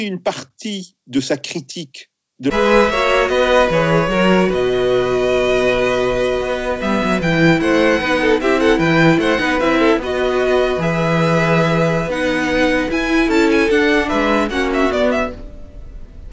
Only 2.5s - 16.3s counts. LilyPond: <<
  \new Staff \with { instrumentName = "violin" } { \time 4/4 \tempo 4 = 150 e''2 dis''4 cis''4~ | cis''4 dis''2.~ | dis''2~ dis''8. e''4 g''16~ | g''8. fis''2 e''8 fis''8 g''16~ |
g''8. fis''4 e''4 dis''4~ dis''16~ | dis''8. e''2.~ e''16 | fis''2 gis''4 a''8 gis''8 | fis''4 e''4 fis''8 e''8 d''8 e''8 | }
  \new Staff \with { instrumentName = "violin" } { \time 4/4 b'4 cis''4 b'2 | ais'4 b'2.~ | b'1~ | b'8. c''4 b'8 a'8 g'8 a'8 b'16~ |
b'8. c''8 b'4 a'8 b'4~ b'16~ | b'1~ | b'2. a'4~ | a'4 b'4 fis'2 | }
  \new Staff \with { instrumentName = "viola" } { \time 4/4 gis'4 fis'2 gis'4 | fis'1~ | fis'2~ fis'8. b4 e'16~ | e'4.~ e'16 dis'4 e'4~ e'16~ |
e'4~ e'16 dis'8 e'4 fis'4~ fis'16~ | fis'8. gis'2.~ gis'16 | dis'2 e'2 | d'2 cis'4 b4 | }
  \new Staff \with { instrumentName = "cello" } { \time 4/4 gis4 ais4 b4 e4 | fis4 b,2.~ | b,4.~ b,16 b4 g8 fis8 e16~ | e8. a4 b4 c'4 e16~ |
e8. a8 b8 c'4 b4~ b16~ | b8. e2.~ e16 | b2 e'4 cis'4 | d'4 gis4 ais4 b4 | }
>>